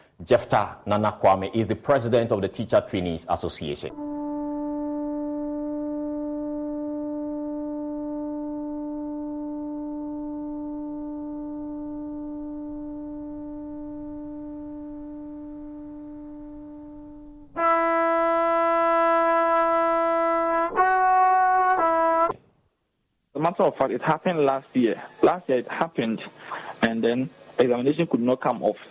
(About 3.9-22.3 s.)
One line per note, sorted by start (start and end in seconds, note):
3.90 17.56 D4
17.56 20.72 E4
20.76 21.78 F#4
21.78 22.30 E4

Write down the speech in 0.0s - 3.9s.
Jefta Nana Kwame is the president of the Teacher Trainees Association.